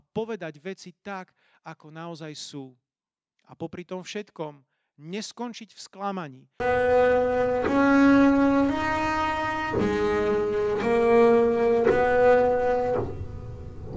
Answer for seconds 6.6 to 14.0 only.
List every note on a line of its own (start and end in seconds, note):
6.60 7.65 B3
7.67 8.69 C#4
8.69 9.74 D#4
9.79 10.82 G#3
10.82 11.87 A#3
11.90 12.95 B3